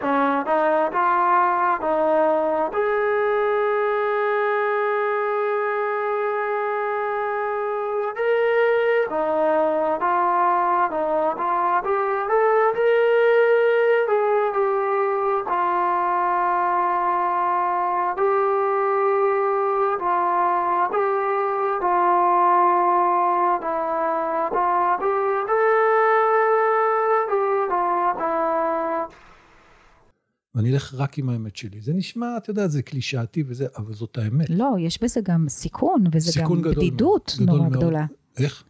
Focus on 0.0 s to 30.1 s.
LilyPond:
\new Staff \with { instrumentName = "trombone" } { \time 4/4 \tempo 4 = 66 cis'8 dis'8 f'4 dis'4 gis'4~ | gis'1~ | gis'4 ais'4 dis'4 f'4 | dis'8 f'8 g'8 a'8 ais'4. gis'8 |
g'4 f'2. | g'2 f'4 g'4 | f'2 e'4 f'8 g'8 | a'2 g'8 f'8 e'4 | }